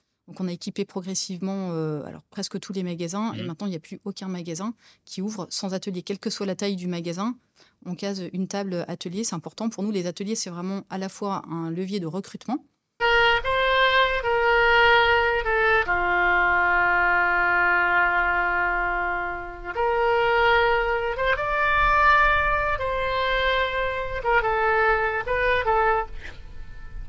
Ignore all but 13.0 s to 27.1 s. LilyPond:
\new Staff \with { instrumentName = "oboe" } { \time 4/4 \tempo 4 = 147 ais'4 c''2 ais'4~ | ais'2 a'4 f'4~ | f'1~ | f'1~ |
f'8 ais'2.~ ais'8 | c''8 d''2.~ d''8 | c''2.~ c''8 ais'8 | a'2 b'4 a'4 | }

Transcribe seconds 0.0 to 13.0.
donc on a équipé progressivement euh, alors presque tous les magasins et mmh. maintenant il n'y a plus aucun magasin qui ouvre sans atelier, quelle que soit la taille du magasin. On case une table atelier, c'est important pour nous. Les ateliers, c'est vraiment à la fois un levier de recrutement.